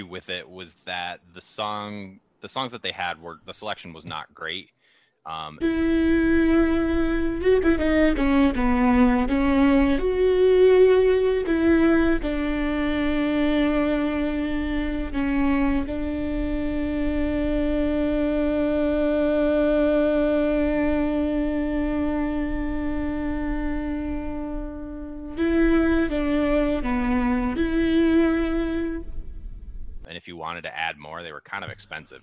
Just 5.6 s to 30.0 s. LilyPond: \new Staff \with { instrumentName = "viola" } { \time 4/4 \tempo 4 = 82 e'2~ e'8 fis'16 e'16 dis'8 cis'8 | b4 cis'4 fis'2 | e'4 d'2.~ | d'4 cis'4 d'2~ |
d'1~ | d'1~ | d'2. e'4 | d'4 b4 e'2 | }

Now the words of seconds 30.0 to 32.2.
and if you wanted to add more, they were kind of expensive.